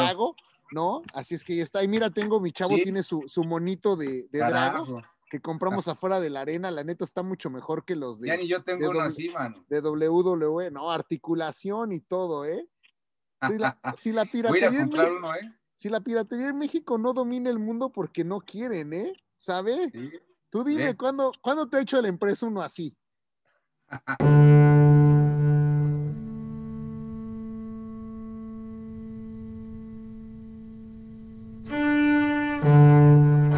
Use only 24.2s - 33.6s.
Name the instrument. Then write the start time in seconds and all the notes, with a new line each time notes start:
double bass
24.20 D3
26.07 A3
31.70 D4
32.62 D3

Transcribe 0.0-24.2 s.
Drago, ¿no? Así es que ahí está. Y mira, tengo, mi chavo Sí. tiene su, su monito de, de Drago. Que compramos afuera de la arena, la neta está mucho mejor que los de, Ya ni yo tengo de uno doble- así, mano. de WWE. No, articulación y todo, ¿eh? Si la, si la Voy a ir a piratería en comprar México- uno, ¿eh? si la piratería en México no domina el mundo porque no quieren, ¿eh? ¿Sabe? Sí. Tú dime. ¿cuándo, ¿cuándo te ha hecho la empresa uno así?